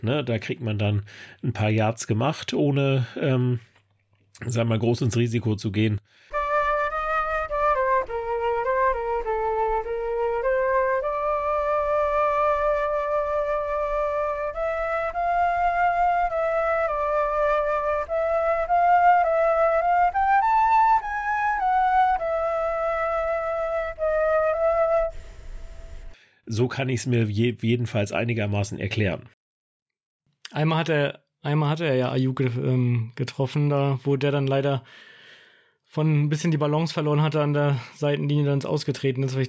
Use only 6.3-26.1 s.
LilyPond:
\new Staff \with { instrumentName = "flute" } { \time 4/4 \tempo 4 = 102 d''4 dis''4 d''8 c''8 ais'4 | c''8 ais'8 a'4 ais'4 c''4 | d''1~ | d''2 e''4 f''4~ |
f''4 e''4 d''2 | e''4 f''4 e''4 f''8 g''8 | a''4 gis''4 fis''4 e''4~ | e''2 dis''4 e''4 | }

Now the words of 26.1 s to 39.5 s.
So kann ich es mir je, jedenfalls einigermaßen erklären. Einmal hat er, einmal hat er ja Ayuk ähm, getroffen, da wo der dann leider von ein bisschen die Balance verloren hatte an der Seitenlinie dann Ausgetreten ist, weil ich